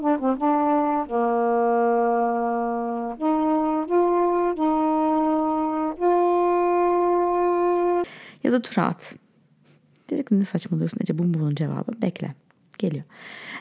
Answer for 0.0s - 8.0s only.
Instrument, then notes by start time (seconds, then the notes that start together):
saxophone
0.00 D4
0.18 C4
0.36 D4
1.06 A#3
3.16 D#4
3.85 F4
4.54 D#4
5.96 F4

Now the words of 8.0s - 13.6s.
Yazı tura at. Dedik ne saçmalıyorsun Ece bu bunun cevabı? Bekle. Geliyor.